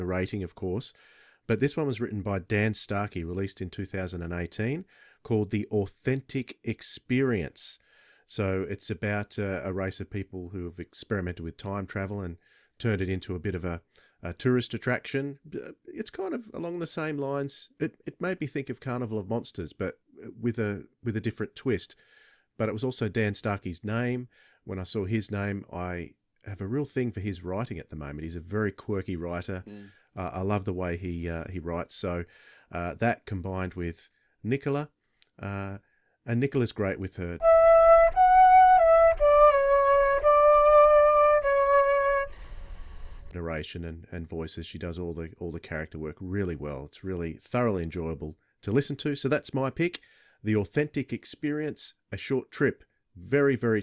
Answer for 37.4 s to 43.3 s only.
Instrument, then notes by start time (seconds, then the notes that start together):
flute
37.40 E5
38.14 F#5
38.78 E5
39.19 D5
39.51 C#5
40.22 D5
41.42 C#5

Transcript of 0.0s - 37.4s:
narrating, of course. But this one was written by Dan Starkey, released in 2018, called The Authentic Experience. So it's about uh, a race of people who have experimented with time travel and turned it into a bit of a, a tourist attraction. It's kind of along the same lines. It, it made me think of Carnival of Monsters, but with a with a different twist. But it was also Dan Starkey's name. When I saw his name, I have a real thing for his writing at the moment. He's a very quirky writer. Mm. Uh, I love the way he uh, he writes. So uh, that combined with Nicola, uh, and Nicola's great with her